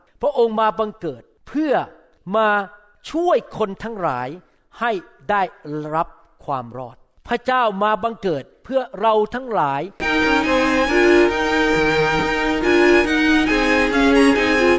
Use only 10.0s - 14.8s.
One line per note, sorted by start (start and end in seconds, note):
10.00 10.22 D#4
10.00 10.87 D#4
10.00 10.45 A#4
10.00 10.42 G5
10.24 10.45 C#4
10.42 10.87 C4
10.42 10.87 C5
10.42 11.29 G#5
10.87 11.29 D4
10.87 11.30 F4
10.87 13.47 A#4
11.29 11.72 D#4
11.29 12.60 D#4
11.29 12.60 G5
11.75 12.19 D#3
12.21 12.64 D#4
12.61 13.04 D4
12.61 13.04 F4
12.61 13.06 G#5
13.04 13.91 D#4
13.04 13.48 D#4
13.04 13.46 F#5
13.46 13.90 C4
13.46 14.78 G#4
13.46 13.89 G#5
13.90 14.33 C#4
13.90 14.35 C#4
13.90 14.14 F5
14.14 14.35 A#5
14.35 14.78 C4
14.35 14.57 D#4
14.35 14.78 G#5
14.58 14.78 F4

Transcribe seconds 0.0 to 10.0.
พระองค์มาบังเกิดเพื่อมาช่วยคนทั้งหลายให้ได้รับความรอด พระเจ้ามาบังเกิดเพื่อเราทั้งหลาย